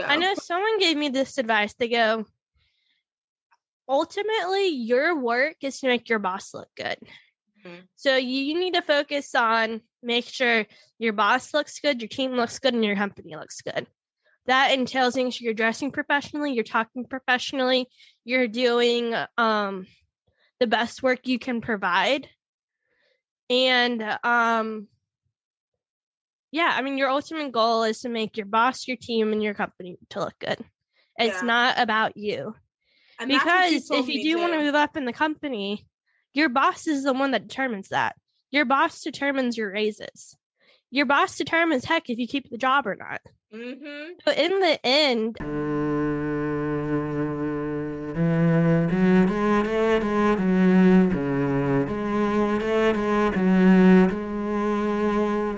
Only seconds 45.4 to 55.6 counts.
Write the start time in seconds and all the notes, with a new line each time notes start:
45.40 D3
48.14 E3
48.91 F#3
49.28 G#3
49.65 A3
50.01 G#3
50.37 F#3
51.13 C#3
51.87 G#3
52.61 A3
52.94 G#3
53.35 F#3
54.09 G#3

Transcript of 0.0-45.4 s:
I know someone gave me this advice. They go, ultimately, your work is to make your boss look good. Mhm. So you need to focus on make sure your boss looks good, your team looks good, and your company looks good. That entails making sure you're dressing professionally, you're talking professionally, you're doing um the best work you can provide. And um yeah, I mean your ultimate goal is to make your boss, your team, and your company to look good. It's Yeah. not about you. And Because if you do want to move up in the company, your boss is the one that determines that. Your boss determines your raises. Your boss determines heck if you keep the job or not. Mhm. But in the end,